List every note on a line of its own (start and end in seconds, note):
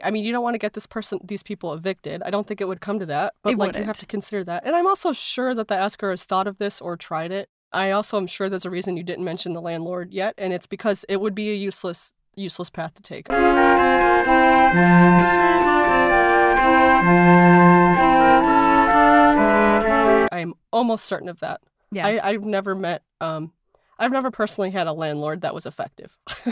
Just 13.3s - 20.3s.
13.30 13.77 C#4
13.30 14.23 F4
13.30 13.54 G#4
13.30 13.53 F5
13.55 13.77 A#4
13.55 13.76 G5
13.76 14.00 C4
13.76 15.63 C5
13.76 14.23 G#5
14.01 14.24 A#3
14.23 14.71 C4
14.23 14.69 E4
14.23 14.73 G5
14.71 15.18 F3
14.71 16.57 F4
14.71 16.09 A5
15.21 15.39 F4
15.39 15.62 E4
15.64 15.87 D4
15.64 16.56 D5
15.88 16.10 C4
16.09 16.56 A#3
16.09 17.02 G5
16.56 17.00 C4
16.56 17.02 E4
16.56 18.18 C5
17.00 17.93 F3
17.00 17.95 F4
17.00 17.95 A5
17.95 18.44 C4
17.95 18.88 E4
17.95 18.40 G5
18.18 18.42 A#4
18.40 18.90 C#4
18.40 18.86 A5
18.46 19.35 A4
18.86 19.82 D4
18.86 19.37 D4
18.86 19.33 F5
19.35 19.81 G#3
19.35 19.82 B4
19.35 20.28 E5
19.81 20.27 A3
19.81 20.28 C#4
19.81 20.06 A4
20.06 20.28 G4